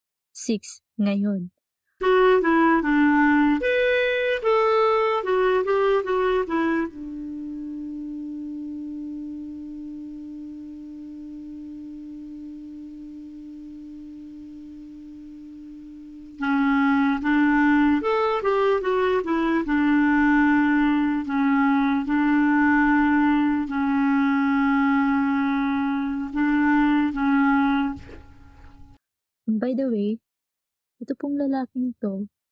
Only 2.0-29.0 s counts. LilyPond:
\new Staff \with { instrumentName = "clarinet" } { \time 4/4 \tempo 4 = 74 fis'8 e'8 d'4 b'4 a'4 | fis'8 g'8 fis'8 e'8 d'2~ | d'1~ | d'1~ |
d'4.~ d'16 cis'4 d'4 a'16~ | a'16 g'8 fis'8 e'8 d'2 cis'16~ | cis'8. d'2 cis'4~ cis'16~ | cis'2 d'4 cis'4 | }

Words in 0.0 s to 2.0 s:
6 ngayon.